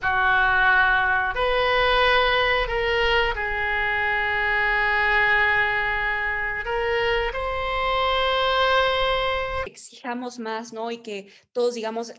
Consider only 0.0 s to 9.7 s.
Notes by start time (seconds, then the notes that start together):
0.02 F#4
1.34 B4
2.67 A#4
3.35 G#4
6.65 A#4
7.33 C5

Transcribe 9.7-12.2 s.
exijamos más, ¿no? Y que todos digamos,